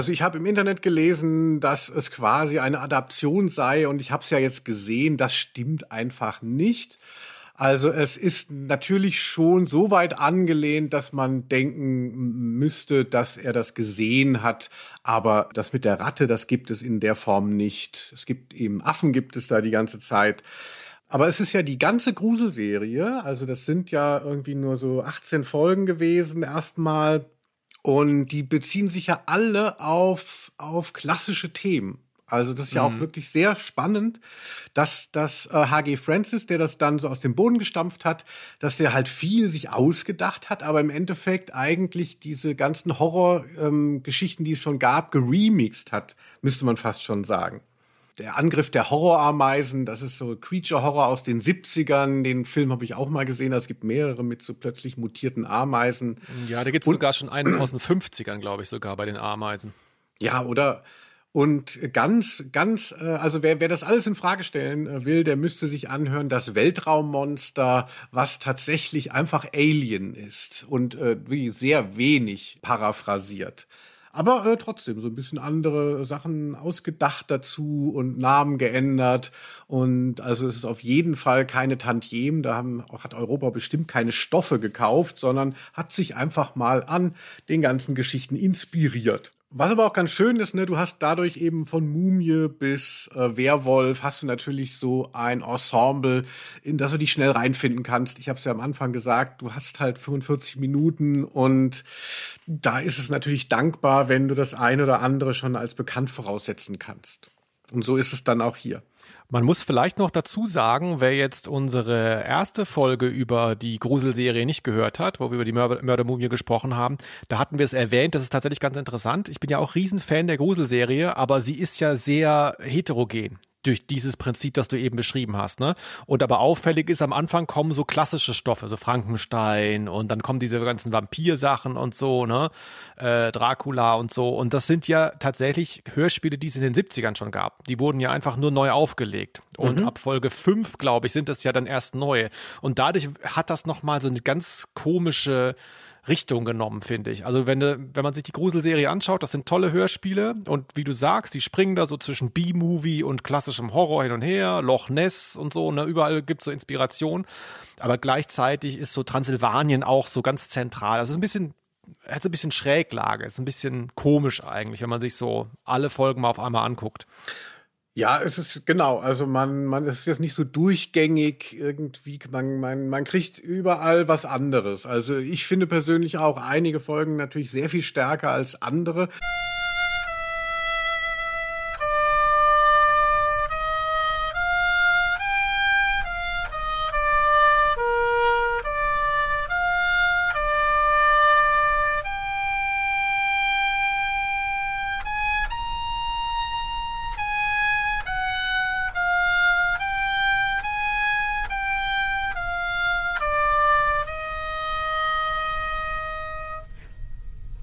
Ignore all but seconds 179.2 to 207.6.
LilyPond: \new Staff \with { instrumentName = "oboe" } { \time 4/4 \tempo 4 = 70 f''4 e''2 d''4~ | d''4 dis''4 f''4 g''4 | f''8 dis''8 d''4 ais'4 d''4 | f''4 d''2 g''4~ |
g''2~ g''8 gis''8 ais''4~ | ais''4 gis''4 fis''4 f''4 | g''4 gis''4 g''4 f''4 | d''4 dis''2. | }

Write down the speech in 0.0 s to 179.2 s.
Also ich habe im Internet gelesen, dass es quasi eine Adaption sei und ich habe es ja jetzt gesehen, das stimmt einfach nicht. Also es ist natürlich schon so weit angelehnt, dass man denken müsste, dass er das gesehen hat. Aber das mit der Ratte, das gibt es in der Form nicht. Es gibt eben Affen, gibt es da die ganze Zeit. Aber es ist ja die ganze Gruselserie. Also das sind ja irgendwie nur so 18 Folgen gewesen erstmal. Und die beziehen sich ja alle auf, auf klassische Themen. Also das ist ja auch wirklich sehr spannend, dass das äh, H.G. Francis, der das dann so aus dem Boden gestampft hat, dass der halt viel sich ausgedacht hat, aber im Endeffekt eigentlich diese ganzen Horrorgeschichten, ähm, die es schon gab, geremixed hat, müsste man fast schon sagen. Der Angriff der Horrorameisen, das ist so Creature Horror aus den 70ern. Den Film habe ich auch mal gesehen. Es gibt mehrere mit so plötzlich mutierten Ameisen. ja, da gibt es sogar schon einen aus den 50ern, glaube ich, sogar bei den Ameisen. Ja, oder und ganz, ganz, äh, also wer, wer das alles in Frage stellen äh, will, der müsste sich anhören, das Weltraummonster, was tatsächlich einfach Alien ist und äh, wie sehr wenig paraphrasiert. Aber äh, trotzdem so ein bisschen andere Sachen ausgedacht dazu und Namen geändert. Und also es ist auf jeden Fall keine Tantiem. Da haben, hat Europa bestimmt keine Stoffe gekauft, sondern hat sich einfach mal an den ganzen Geschichten inspiriert. Was aber auch ganz schön ist, ne, du hast dadurch eben von Mumie bis äh, Werwolf hast du natürlich so ein Ensemble, in das du dich schnell reinfinden kannst. Ich habe es ja am Anfang gesagt, du hast halt 45 Minuten und da ist es natürlich dankbar, wenn du das eine oder andere schon als bekannt voraussetzen kannst. Und so ist es dann auch hier. Man muss vielleicht noch dazu sagen, wer jetzt unsere erste Folge über die Gruselserie nicht gehört hat, wo wir über die Mörder Mördermumie gesprochen haben, da hatten wir es erwähnt, das ist tatsächlich ganz interessant. Ich bin ja auch Riesenfan der Gruselserie, aber sie ist ja sehr heterogen durch dieses Prinzip, das du eben beschrieben hast, ne? Und aber auffällig ist, am Anfang kommen so klassische Stoffe, so Frankenstein und dann kommen diese ganzen Vampirsachen und so, ne? Äh, Dracula und so. Und das sind ja tatsächlich Hörspiele, die es in den 70ern schon gab. Die wurden ja einfach nur neu aufgelegt. Und mhm. ab Folge 5, glaube ich, sind das ja dann erst neue. Und dadurch hat das nochmal so eine ganz komische Richtung genommen, finde ich. Also wenn, wenn man sich die Gruselserie anschaut, das sind tolle Hörspiele und wie du sagst, die springen da so zwischen B-Movie und klassischem Horror hin und her, Loch Ness und so, ne, überall gibt's so Inspiration. Aber gleichzeitig ist so Transsilvanien auch so ganz zentral. Also ein bisschen hat so ein bisschen Schräglage, ist ein bisschen komisch eigentlich, wenn man sich so alle Folgen mal auf einmal anguckt. Ja, es ist genau. Also man, man ist jetzt nicht so durchgängig irgendwie. Man, man, man kriegt überall was anderes. Also ich finde persönlich auch einige Folgen natürlich sehr viel stärker als andere.